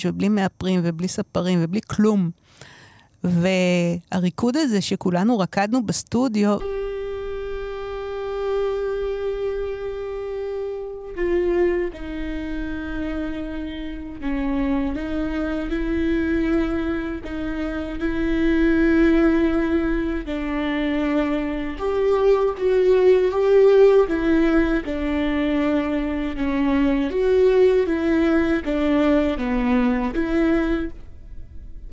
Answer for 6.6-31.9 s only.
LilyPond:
\new Staff \with { instrumentName = "viola" } { \time 4/4 \tempo 4 = 79 g'1~ | g'2 f'4 dis'4~ | dis'2 cis'4 dis'4 | e'2 dis'4 e'4~ |
e'2 d'2 | g'4 fis'4 g'4 e'4 | d'2 cis'4 fis'4 | e'4 d'4 b4 e'4 | }